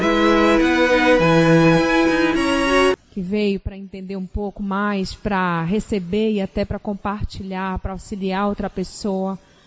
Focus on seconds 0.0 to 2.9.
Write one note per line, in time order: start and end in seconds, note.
0.00 0.59 G#3
0.00 0.89 E4
0.00 2.35 B4
0.00 0.59 E5
0.60 1.19 B3
0.60 1.19 F#5
0.89 1.18 D#4
1.19 1.77 E3
1.19 2.66 E4
1.19 2.35 G#5
1.78 2.08 E4
2.08 2.34 D#4
2.34 2.93 C#4
2.34 2.94 C#5
2.34 2.94 A#5
2.66 2.94 F#4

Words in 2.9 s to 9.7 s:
que veio para entender um pouco mais, para receber e até para compartilhar, para auxiliar outra pessoa.